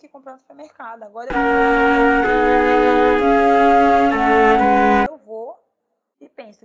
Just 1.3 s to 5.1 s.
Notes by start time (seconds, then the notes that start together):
1.30 A#3 C#4 A#4 F#5
2.23 B3 D#4 G#4
3.18 C#4 F5
4.10 A3 A4 F#5
4.59 G#3 B4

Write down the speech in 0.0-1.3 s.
que comprar no supermercado. Agora